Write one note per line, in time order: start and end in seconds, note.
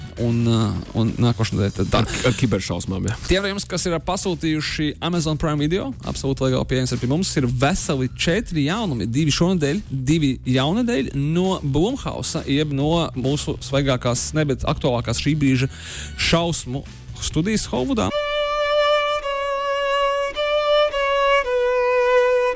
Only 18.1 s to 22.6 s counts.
18.10 19.21 D5
19.22 20.33 C#5
20.35 20.90 D5
20.91 21.44 C#5
21.44 22.55 B4